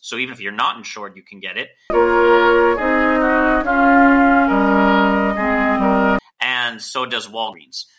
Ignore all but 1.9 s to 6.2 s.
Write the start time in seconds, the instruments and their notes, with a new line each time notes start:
1.90 bassoon A#3, clarinet F4, oboe A#4, flute C#5
2.76 bassoon C4, clarinet D#4, oboe G#4, flute D#5
3.21 oboe F#4
3.62 bassoon C#4, clarinet C#4, oboe F4, flute F5
4.47 bassoon G3, oboe A#4, flute D#5
5.36 bassoon G#3, clarinet C4, oboe G#4
5.78 bassoon G3, oboe A#4